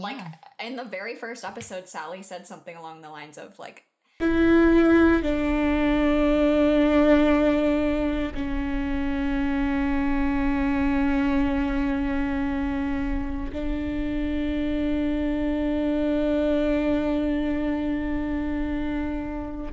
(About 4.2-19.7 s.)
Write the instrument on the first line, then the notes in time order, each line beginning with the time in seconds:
viola
4.20 E4
5.23 D4
8.34 C#4
13.52 D4